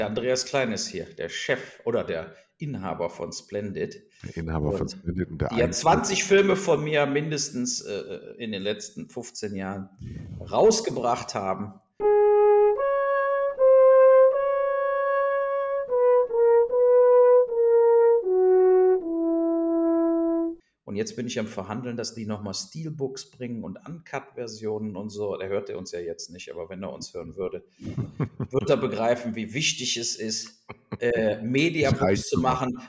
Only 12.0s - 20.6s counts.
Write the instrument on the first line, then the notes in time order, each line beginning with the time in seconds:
horn
12.00 G#4
12.76 C#5
13.57 C5
14.32 C#5
15.88 B4
16.29 A#4
16.69 B4
17.48 A#4
18.22 F#4
19.00 E4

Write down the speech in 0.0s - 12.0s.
der Andreas Klein ist hier, der Chef oder der Inhaber von Splendid. Der Inhaber von Und Splendid und der Die hat einzige- 20 Filme von mir mindestens äh, in den letzten 15 Jahren rausgebracht haben.